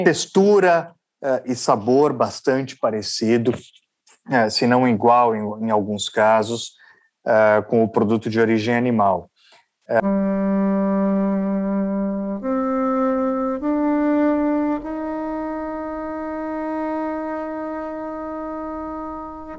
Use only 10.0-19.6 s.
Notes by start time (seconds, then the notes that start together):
10.00 G3
12.40 C4
13.59 D4
14.83 D#4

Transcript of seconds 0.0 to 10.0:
textura é, e sabor bastante parecido, é, se não igual em, em alguns casos, com o produto de origem animal.